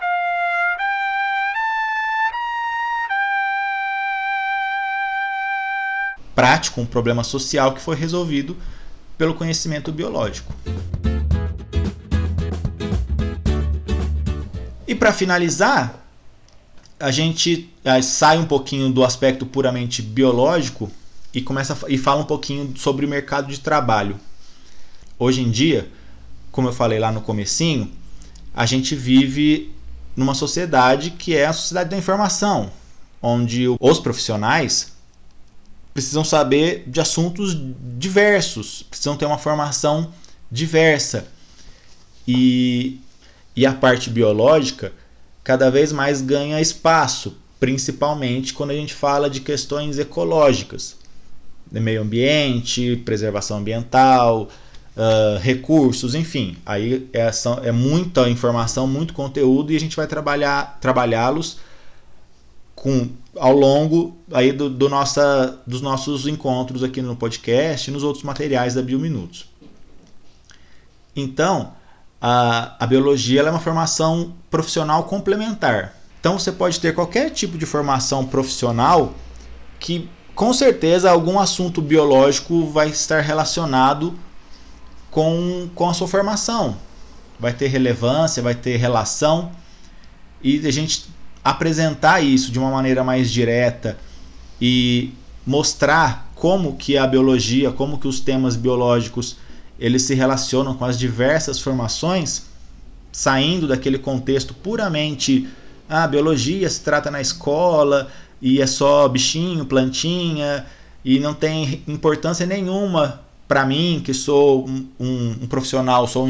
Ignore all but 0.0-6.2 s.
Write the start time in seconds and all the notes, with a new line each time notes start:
0.00 F5
0.78 G5
1.54 A5
2.32 A#5
3.09 G5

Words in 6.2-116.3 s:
prático, um problema social que foi resolvido pelo conhecimento biológico. E para finalizar, a gente uh, sai um pouquinho do aspecto puramente biológico e começa e fala um pouquinho sobre o mercado de trabalho. Hoje em dia, como eu falei lá no comecinho, a gente vive numa sociedade que é a sociedade da informação, onde os profissionais precisam saber de assuntos diversos, precisam ter uma formação diversa. E, e a parte biológica cada vez mais ganha espaço, principalmente quando a gente fala de questões ecológicas, de meio ambiente, preservação ambiental, uh, recursos, enfim. Aí é, é muita informação, muito conteúdo e a gente vai trabalhar trabalhá-los com ao longo aí do, do, nossa, dos nossos encontros aqui no podcast e nos outros materiais da Biominutos. Então, a, a biologia é uma formação profissional complementar. Então, você pode ter qualquer tipo de formação profissional que, com certeza, algum assunto biológico vai estar relacionado com, com a sua formação. Vai ter relevância, vai ter relação. E a gente apresentar isso de uma maneira mais direta e mostrar como que a biologia, como que os temas biológicos eles se relacionam com as diversas formações, saindo daquele contexto puramente a ah, biologia se trata na escola e é só bichinho, plantinha e não tem importância nenhuma para mim, que sou um, um, um, profissional, sou um